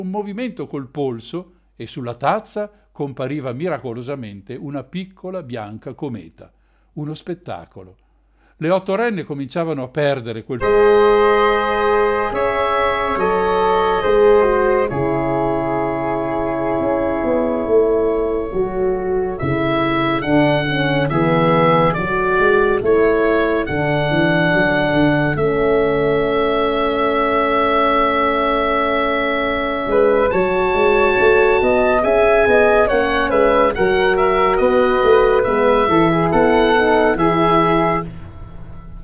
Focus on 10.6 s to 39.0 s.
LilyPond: <<
  \new Staff \with { instrumentName = "oboe" } { \time 4/4 \tempo 4 = 70 dis''2 e''4 dis''4~ | dis''4 cis''2.~ | cis''2~ cis''16 e''4 fis''8.~ | fis''16 e''4 d''4 cis''4 fis''8.~ |
fis''4~ fis''16 e''2~ e''8.~ | e''2. a''4~ | a''4 gis''4 fis''8 e''8 fis''8 e''8 | dis''4 e''4 fis''4 e''4 | }
  \new Staff \with { instrumentName = "flute" } { \time 4/4 c''2 cis''2 | c''4 gis'2.~ | gis'16 a'2.~ a'8.~ | a'16 gis'4 a'2~ a'8.~ |
a'1~ | a'2~ a'8 b'8 cis''4~ | cis''8 dis''8 e''8 dis''8 cis''8 b'8 ais'4 | b'4. a'16 gis'16 a'4 gis'4 | }
  \new Staff \with { instrumentName = "horn" } { \time 4/4 gis'2. a'4 | gis'8 fis'8 e'2.~ | e'4~ e'16 fis'4 e'4 d'8 cis'16~ | cis'16 b4 fis'4 e'4 d'8.~ |
d'4~ d'16 cis'2~ cis'8.~ | cis'2. fis'4~ | fis'4 gis'4 cis'4 fis'4~ | fis'4 b8 e'4 dis'8 e'4 | }
  \new Staff \with { instrumentName = "tuba" } { \time 4/4 gis2 cis'4 fis4 | gis4 cis2~ cis16 cis'8 b16~ | b16 a4 fis4 cis4 d8.~ | d16 e4 fis8 gis8 a4 d8 e16~ |
e16 fis8 d8 a2~ a8.~ | a2~ a8 gis8 fis8 gis8 | a8 b8 cis'8 b8 ais8 gis8 fis4 | b8 a8 gis8 e8 b4 e4 | }
>>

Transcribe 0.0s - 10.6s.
un movimento col polso e sulla tazza compariva miracolosamente una piccola bianca cometa. Uno spettacolo. Le otto renne cominciavano a perdere quel